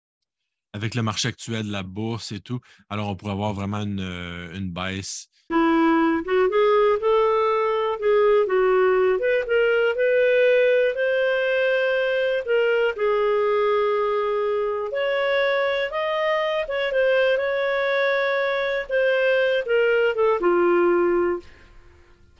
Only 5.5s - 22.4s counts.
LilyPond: \new Staff \with { instrumentName = "clarinet" } { \time 4/4 \tempo 4 = 121 e'4. fis'8 gis'4 a'4~ | a'4 gis'4 fis'4. b'8 | ais'4 b'2 c''4~ | c''2 ais'4 gis'4~ |
gis'2. cis''4~ | cis''4 dis''4. cis''8 c''4 | cis''2. c''4~ | c''8 ais'4 a'8 f'2 | }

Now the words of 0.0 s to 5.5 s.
avec le marché actuel de la bourse et tout. Alors, on pourrait avoir vraiment une, baisse